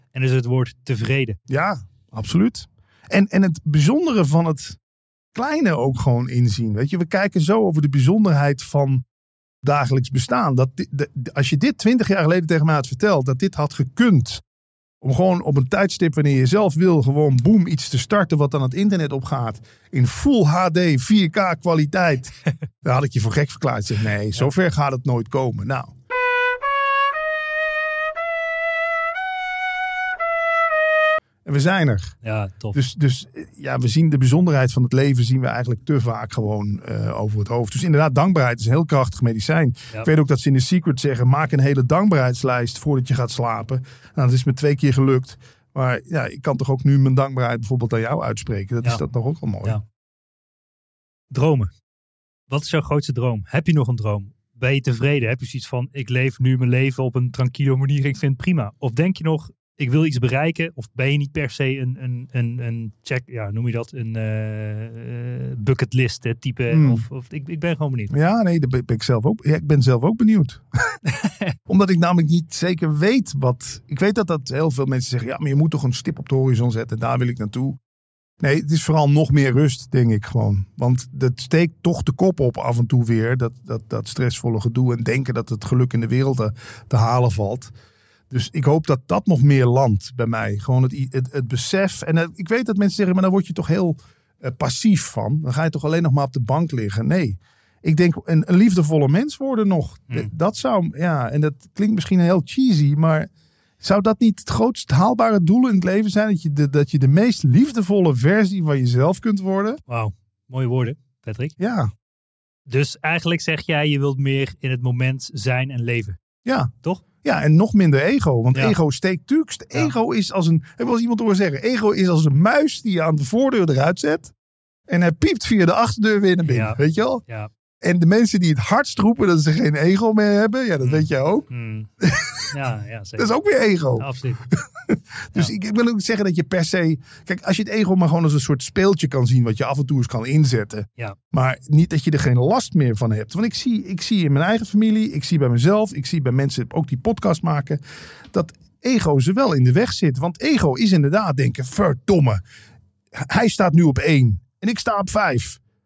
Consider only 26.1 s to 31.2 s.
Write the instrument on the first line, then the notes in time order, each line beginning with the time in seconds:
trumpet
26.10 B4
26.61 C#5
27.13 D#5
28.15 E5
29.14 F#5
30.19 E5
30.69 D#5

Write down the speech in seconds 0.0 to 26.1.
En dus het woord tevreden. Ja, absoluut. En, en het bijzondere van het kleine ook gewoon inzien. Weet je, we kijken zo over de bijzonderheid van dagelijks bestaan. Dat di- de- de- als je dit twintig jaar geleden tegen mij had verteld, dat dit had gekund. Om gewoon op een tijdstip, wanneer je zelf wil, gewoon boem, iets te starten wat dan het internet opgaat. In full HD, 4K kwaliteit. Daar had ik je voor gek verklaard. Zeg, nee, zover gaat het nooit komen. Nou,